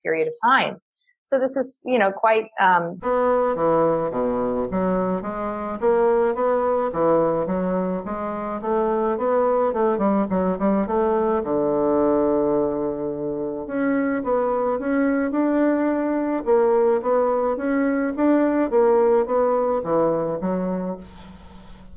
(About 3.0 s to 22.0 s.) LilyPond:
\new Staff \with { instrumentName = "bassoon" } { \time 4/4 \tempo 4 = 107 b4 e4 b,4 fis4 | gis4 ais4 b4 e4 | fis4 gis4 a4 b4 | a8 g8 fis8 g8 a4 d4~ |
d2. cis'4 | b4 cis'4 d'2 | ais4 b4 cis'4 d'4 | ais4 b4 e4 fis4 | }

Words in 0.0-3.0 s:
period of time. So this is, you know, quite um,